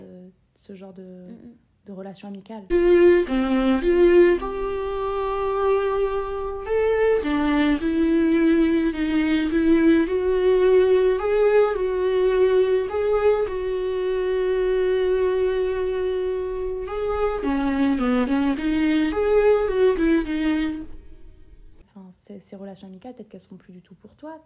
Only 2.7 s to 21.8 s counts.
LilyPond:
\new Staff \with { instrumentName = "viola" } { \time 4/4 \tempo 4 = 106 f'4 c'4 f'4 g'4~ | g'2. a'4 | d'4 e'2 dis'4 | e'4 fis'2 gis'4 |
fis'2 gis'4 fis'4~ | fis'1~ | fis'4 gis'4 cis'4 b8 cis'8 | dis'4 gis'4 fis'8 e'8 dis'4 | }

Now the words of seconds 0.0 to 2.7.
ce genre de, Mm, mm. De relation amicale.